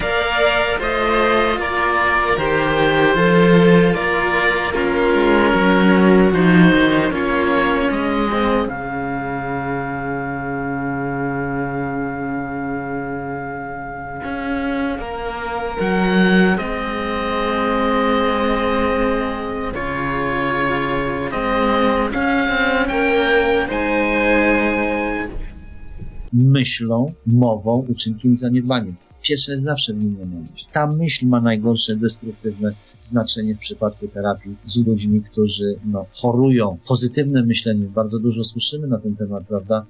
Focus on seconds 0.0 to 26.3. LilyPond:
<<
  \new Staff \with { instrumentName = "oboe" } { \time 4/4 \tempo 4 = 76 f''4 dis''4 d''4 c''4~ | c''4 d''4 ais'2 | c''4 cis''4 dis''4 f''4~ | f''1~ |
f''1 | fis''4 dis''2.~ | dis''4 cis''2 dis''4 | f''4 g''4 gis''2 | }
  \new Staff \with { instrumentName = "violin" } { \time 4/4 d''4 c''4 ais'2 | a'4 ais'4 f'4 fis'4~ | fis'4 f'4 gis'2~ | gis'1~ |
gis'2. ais'4~ | ais'4 gis'2.~ | gis'1~ | gis'4 ais'4 c''2 | }
  \new Staff \with { instrumentName = "cello" } { \time 4/4 ais'4 f'2 g'4 | f'2 cis'2 | dis'4 cis'4. c'8 cis'4~ | cis'1~ |
cis'1~ | cis'4 c'2.~ | c'4 f'2 c'4 | cis'2 dis'2 | }
  \new Staff \with { instrumentName = "cello" } { \time 4/4 ais4 a4 ais4 dis4 | f4 ais4. gis8 fis4 | f8 dis8 ais4 gis4 cis4~ | cis1~ |
cis2 cis'4 ais4 | fis4 gis2.~ | gis4 cis2 gis4 | cis'8 c'8 ais4 gis2 | }
>>